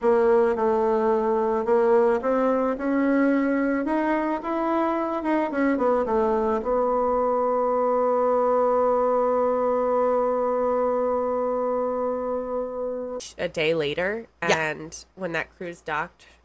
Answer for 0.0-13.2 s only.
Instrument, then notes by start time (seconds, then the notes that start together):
bassoon
0.01 A#3
0.55 A3
1.65 A#3
2.21 C4
2.77 C#4
3.85 D#4
4.42 E4
5.22 D#4
5.51 C#4
5.77 B3
6.05 A3
6.62 B3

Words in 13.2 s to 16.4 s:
a day later. Yeah. And when that cruise docked,